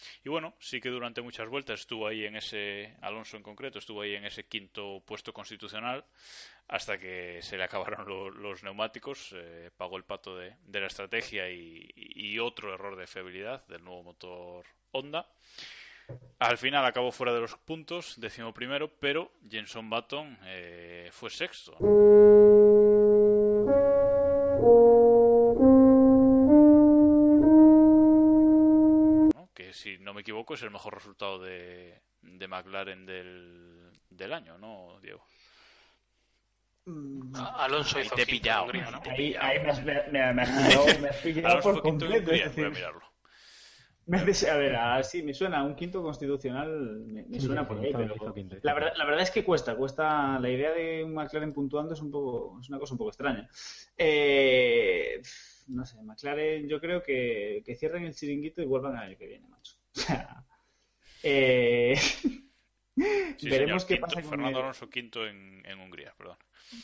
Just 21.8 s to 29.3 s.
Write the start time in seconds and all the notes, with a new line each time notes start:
21.81 G#3
23.65 C#4
24.61 A#3
25.58 C4
26.47 D4
27.42 D#4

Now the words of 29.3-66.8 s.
¿no? que si no me equivoco es el mejor resultado de, de McLaren del, del año, ¿no, Diego? Alonso Ahí hizo te he quinto en pillado. ¿no? Ahí, ahí me, has- me, me- me has pillado, me has pillado Alonso por completo. Hungría, es voy a decir, mirarlo. me has des- a ver, así me suena un quinto constitucional, me, me Sí, suena sí, por sí, ahí, pero la verdad, la verdad es que cuesta, cuesta la idea de un McLaren puntuando es un poco, es una cosa un poco extraña. Eh, no sé, McLaren, yo creo que, que cierren el chiringuito y vuelvan al año que viene, macho. O sea, eh, Sí, veremos señor, qué quinto, pasa con Fernando Alonso quinto en, en Hungría, perdón.